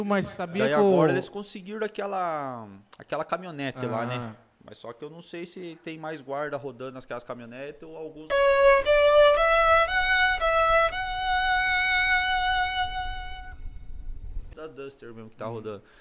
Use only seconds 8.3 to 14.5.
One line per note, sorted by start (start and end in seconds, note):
8.30 8.82 C#5
8.85 9.36 D5
9.36 9.87 E5
9.87 10.39 F#5
10.40 10.91 E5
10.91 13.52 F#5